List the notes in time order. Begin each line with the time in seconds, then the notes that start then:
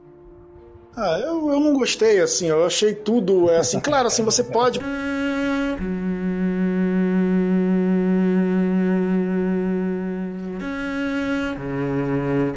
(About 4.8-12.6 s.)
4.80 C#4
5.79 F#3
10.60 C#4
11.57 C#3